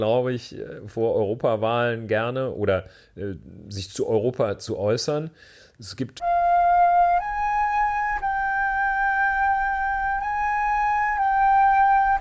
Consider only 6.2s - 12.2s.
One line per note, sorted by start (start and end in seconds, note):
6.20 7.19 F5
7.19 8.19 G#5
8.21 10.20 G5
10.20 11.18 G#5
11.18 12.18 G5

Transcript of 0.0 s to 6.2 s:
glaube ich, vor Europawahlen gerne oder äh, sich zu Europa zu äußern. Es gibt